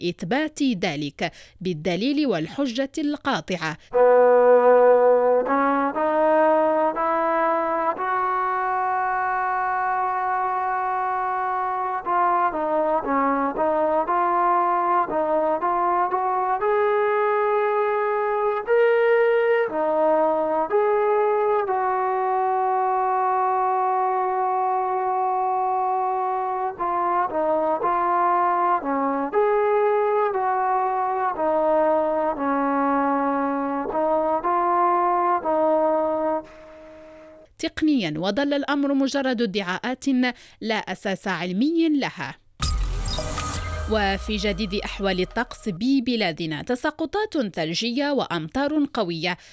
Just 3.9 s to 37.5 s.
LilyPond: \new Staff \with { instrumentName = "trombone" } { \time 4/4 \tempo 4 = 59 b4. cis'8 dis'4 e'4 | fis'1 | f'8 dis'8 cis'8 dis'8 f'4 dis'8 f'8 | fis'8 gis'2 ais'4 dis'8~ |
dis'8 gis'4 fis'2~ fis'8~ | fis'2~ fis'8 f'8 dis'8 f'8~ | f'8 cis'8 gis'4 fis'4 dis'4 | cis'4. dis'8 f'4 dis'4 | }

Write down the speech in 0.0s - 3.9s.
إثبات ذلك بالدليل والحجة القاطعة.